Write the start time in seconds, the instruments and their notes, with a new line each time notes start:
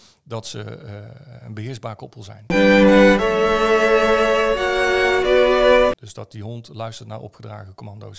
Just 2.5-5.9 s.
2.50 cello G3, viola D4, violin B4 G5
2.87 violin F#5
3.18 cello A3, viola A4, violin C#5 E5
4.54 cello A#3, viola F#4, violin F#5
5.22 cello B3, violin B4 D5